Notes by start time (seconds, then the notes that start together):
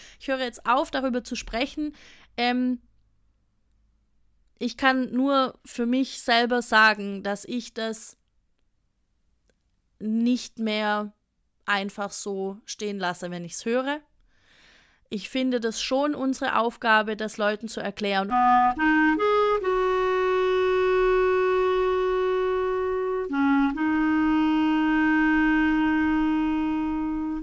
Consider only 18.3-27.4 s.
18.30 B3
18.76 D#4
19.16 G#4
19.60 F#4
23.29 C#4
23.73 D#4